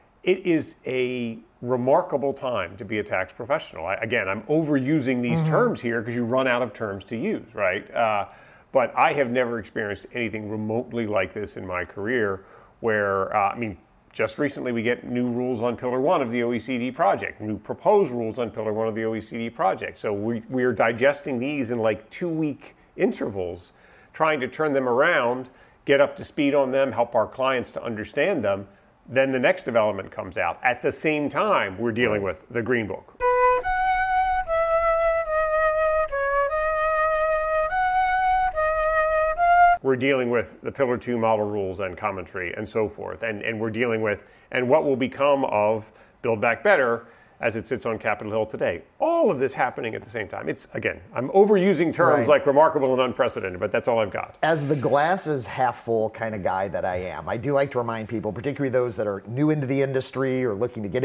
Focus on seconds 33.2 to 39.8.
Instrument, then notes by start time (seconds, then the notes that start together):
flute
33.20 B4
33.62 F#5
34.45 E5
35.25 D#5
36.10 C#5
36.49 D#5
37.69 F#5
38.53 D#5
39.36 F5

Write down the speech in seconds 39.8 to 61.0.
We're dealing with the Pillar 2 model rules and commentary and so forth. And, and we're dealing with, and what will become of Build Back Better as it sits on Capitol Hill today. All of this happening at the same time. It's, again, I'm overusing terms Right. like remarkable and unprecedented, but that's all I've got. As the glass is half full kind of guy that I am, I do like to remind people, particularly those that are new into the industry or looking to get